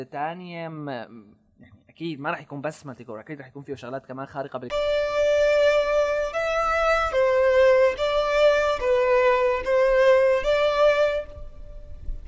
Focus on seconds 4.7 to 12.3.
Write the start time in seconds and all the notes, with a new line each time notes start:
4.70 D5
6.33 E5
7.12 C5
7.97 D5
8.80 B4
9.64 C5
10.43 D5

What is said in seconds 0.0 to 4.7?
تانية يعني أكيد ما راح يكون بس multi-core أكيد راح يكون فيه شغلات كمان خارقة بال